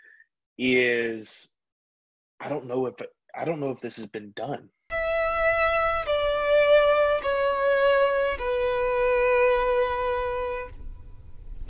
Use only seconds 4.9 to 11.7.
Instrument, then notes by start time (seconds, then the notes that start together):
violin
4.90 E5
6.06 D5
7.22 C#5
8.38 B4